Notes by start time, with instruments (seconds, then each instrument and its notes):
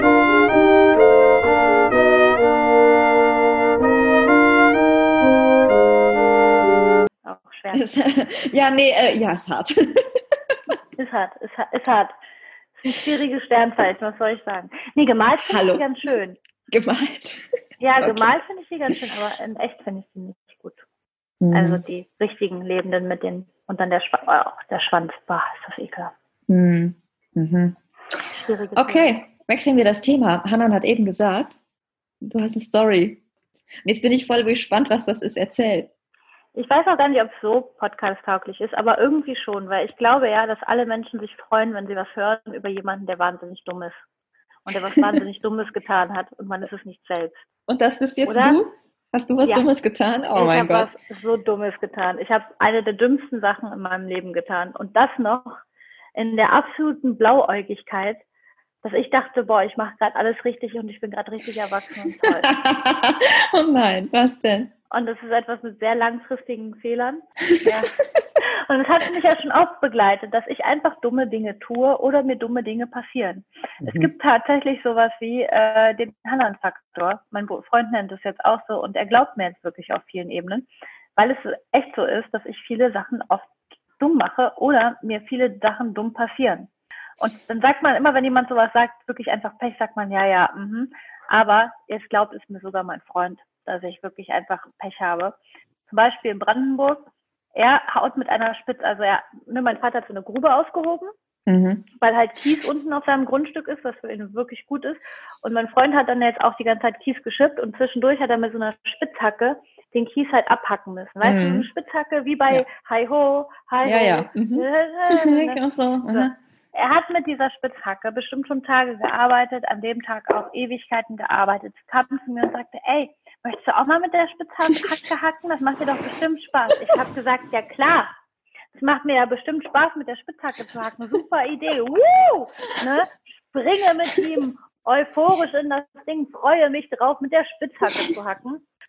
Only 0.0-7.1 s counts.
0.00 tuba D4, trombone F4, horn A#4, trumpet F5
0.27 horn G#4
0.47 trombone D#4, tuba D#4, horn G4, trumpet G5
0.94 tuba A3, horn C5, trumpet F5
1.42 tuba A#3, trombone D4, horn A#4
1.65 horn G#4
1.89 tuba B3, trombone D#4, horn F#4, trumpet D#5
2.35 tuba A#3, trombone D4, horn A#4, trumpet F5
3.79 tuba C4, trombone D#4, trumpet D#5
4.25 tuba D4, trombone F4, trumpet F5
4.72 tuba D#4, trombone D#4, trumpet G5
5.21 tuba C4, horn C5
5.68 tuba G#3, trumpet F5
6.12 trombone D4, horn A#4
6.62 tuba G3, horn G#4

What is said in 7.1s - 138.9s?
Auch schwer. Ist, ja, nee, äh, ja, ist hart. Ist hart, ist, ist hart. Ist ein schwieriges Sternzeichen, was soll ich sagen? Nee, gemalt finde ich die ganz schön. Gemalt. Ja, Okay. gemalt finde ich die ganz schön, aber in echt finde ich die nicht gut. Mhm. Also die richtigen Lebenden mit den, und dann der, Schwa oh, der Schwanz, bah, ist das ekelhaft. Mhm. Mhm. Schwieriges Okay, wechseln wir das Thema. Hanan hat eben gesagt, du hast eine Story. Und jetzt bin ich voll gespannt, was das ist. Erzähl. Ich weiß auch gar nicht, ob es so podcast-tauglich ist, aber irgendwie schon, weil ich glaube ja, dass alle Menschen sich freuen, wenn sie was hören über jemanden, der wahnsinnig dumm ist. Und der was wahnsinnig Dummes getan hat und man ist es nicht selbst. Und das bist jetzt Oder? du? Hast du was Ja. Dummes getan? Oh ich mein habe Gott. was so Dummes getan. Ich habe eine der dümmsten Sachen in meinem Leben getan. Und das noch in der absoluten Blauäugigkeit, dass ich dachte, boah, ich mache gerade alles richtig und ich bin gerade richtig erwachsen und toll. oh nein, was denn? Und das ist etwas mit sehr langfristigen Fehlern. Ja. Und es hat mich ja schon oft begleitet, dass ich einfach dumme Dinge tue oder mir dumme Dinge passieren. Es Mhm. gibt tatsächlich sowas wie äh, den Hanan-Faktor. Mein Freund nennt es jetzt auch so und er glaubt mir jetzt wirklich auf vielen Ebenen, weil es echt so ist, dass ich viele Sachen oft dumm mache oder mir viele Sachen dumm passieren. Und dann sagt man immer, wenn jemand sowas sagt, wirklich einfach Pech, sagt man ja, ja, mhm. aber jetzt glaubt es mir sogar mein Freund, dass ich wirklich einfach Pech habe. Zum Beispiel in Brandenburg, er haut mit einer Spitze, also er, ne, mein Vater hat so eine Grube ausgehoben Mhm. weil halt Kies unten auf seinem Grundstück ist, was für ihn wirklich gut ist. Und mein Freund hat dann jetzt auch die ganze Zeit Kies geschippt und zwischendurch hat er mit so einer Spitzhacke den Kies halt abhacken müssen. Weißt du, Mhm. eine Spitzhacke wie bei Ja. Hi Ho, Hi Ja, Ho. ja. Mhm. Ne? Genau so. Er hat mit dieser Spitzhacke bestimmt schon Tage gearbeitet, an dem Tag auch Ewigkeiten gearbeitet. Kam zu mir und sagte, ey, möchtest du auch mal mit der Spitzhacke hacken? Das macht dir doch bestimmt Spaß. Ich habe gesagt, ja klar. Es macht mir ja bestimmt Spaß, mit der Spitzhacke zu hacken. Super Idee. Woo! Ne? Springe mit ihm euphorisch in das Ding, freue mich drauf, mit der Spitzhacke zu hacken.